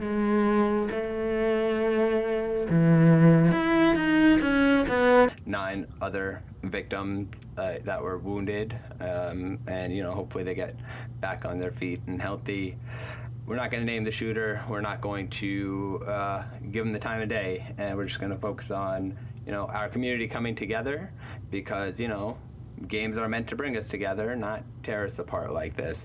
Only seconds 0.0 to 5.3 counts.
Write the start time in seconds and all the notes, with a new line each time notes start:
0.00 G#3
0.91 A3
2.69 E3
3.51 E4
3.95 D#4
4.41 C#4
4.88 B3